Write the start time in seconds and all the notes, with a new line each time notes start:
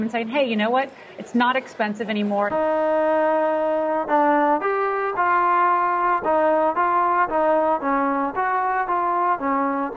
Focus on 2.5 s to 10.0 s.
2.50 D#4
4.08 D4
4.60 G4
5.16 F4
6.24 D#4
6.75 F4
7.29 D#4
7.80 C#4
8.35 F#4
8.87 F4
9.39 C#4